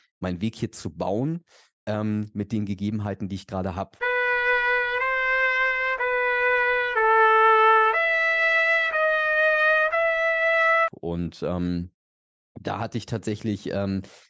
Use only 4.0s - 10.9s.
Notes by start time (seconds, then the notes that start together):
4.01 B4
4.99 C5
5.99 B4
6.95 A4
7.93 E5
8.92 D#5
9.92 E5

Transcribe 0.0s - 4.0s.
meinen Weg hier zu bauen ähm, mit den Gegebenheiten, die ich gerade habe.